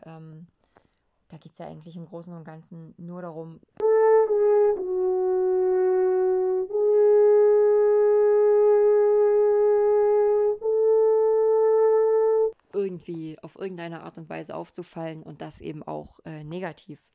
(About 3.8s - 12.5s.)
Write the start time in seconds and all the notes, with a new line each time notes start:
3.80 A4
4.27 G#4
4.76 F#4
6.69 G#4
10.61 A4